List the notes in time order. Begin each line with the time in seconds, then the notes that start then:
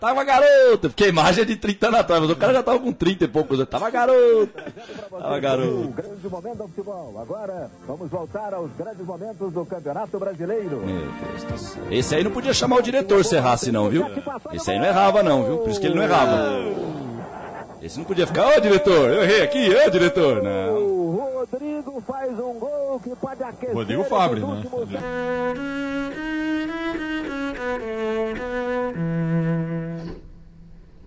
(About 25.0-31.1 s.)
25.00 B3
25.56 C#4
26.14 D#4
26.68 E4
26.97 D#4
27.27 C#4
27.57 B3
27.80 A3
28.37 B3
28.94 E3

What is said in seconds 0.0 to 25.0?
Tava garoto, porque a imagem é de 30 anos atrás, mas o cara já tava com 30 e poucos anos. Tava garoto. Tava garoto. Grande momento do futebol. Agora vamos voltar aos grandes momentos do Campeonato Brasileiro. Meu Deus do céu. Esse aí não podia chamar o diretor se errasse, não, viu? Esse aí não errava, não, viu? Por isso que ele não errava. Esse não podia ficar, ô diretor, eu errei aqui, ô diretor. Não. O Rodrigo faz um gol que pode aquecer. Rodrigo Fabre, né?